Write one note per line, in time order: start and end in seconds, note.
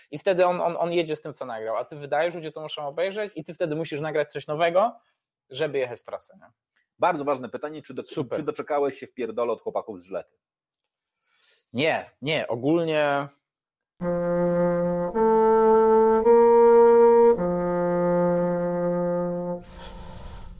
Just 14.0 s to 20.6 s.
14.00 15.11 F3
15.13 16.23 A3
16.23 17.34 A#3
17.36 19.59 F3